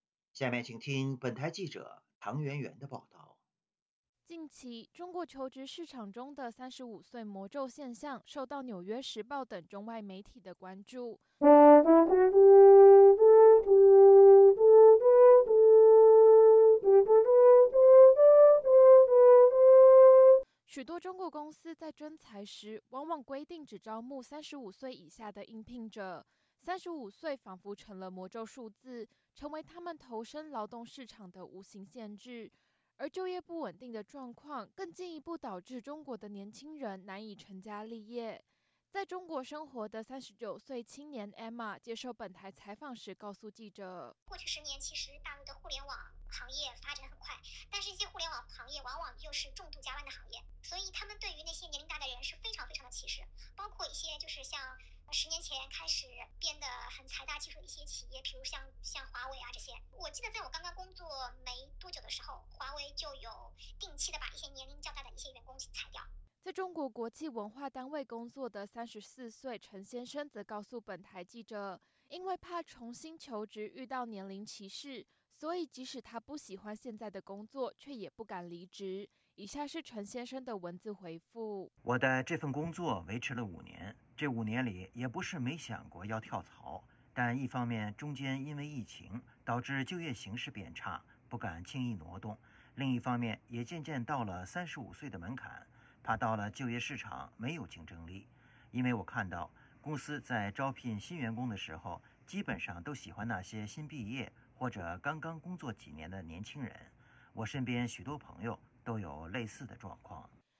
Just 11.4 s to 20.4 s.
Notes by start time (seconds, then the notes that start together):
11.41 D4
11.84 E4
12.09 F#4
12.31 G4
13.17 A4
13.66 G4
14.56 A4
15.00 B4
15.47 A4
16.83 G4
17.05 A4
17.24 B4
17.72 C5
18.16 D5
18.64 C5
19.07 B4
19.51 C5